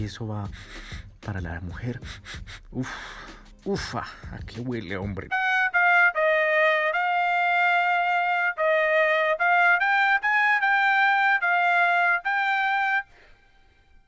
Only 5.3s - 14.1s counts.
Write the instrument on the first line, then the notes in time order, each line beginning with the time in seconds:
trumpet
5.30 F#5
5.73 F5
6.14 D#5
6.93 F5
8.57 D#5
9.39 F5
9.79 G5
10.21 G#5
10.61 G5
11.41 F5
12.24 G5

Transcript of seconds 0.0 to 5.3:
eso va para la mujer, uff, ufa, a qué huele hombre